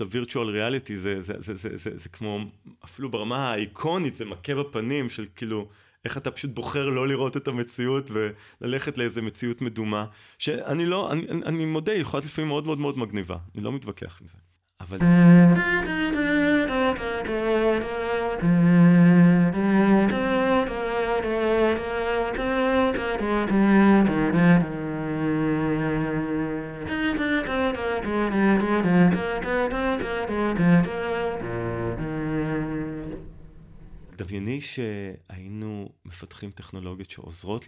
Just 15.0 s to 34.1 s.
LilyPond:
\new Staff \with { instrumentName = "cello" } { \time 4/4 \tempo 4 = 106 f4 f'8 dis'8 d'4 c'8 ais8 | a4 ais4 f2 | g4 c'4 ais4 a4 | ais4 c'4 ais8 gis8 g4 |
dis8 f8 dis2.~ | dis4 dis'8 d'8 c'8 ais8 gis8 g8 | gis8 f8 ais8 b8 c'8 ais8 gis8 f8 | ais4 ais,4 dis2 | }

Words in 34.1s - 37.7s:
דמייני שהיינו מפתחים טכנולוגיות שעוזרות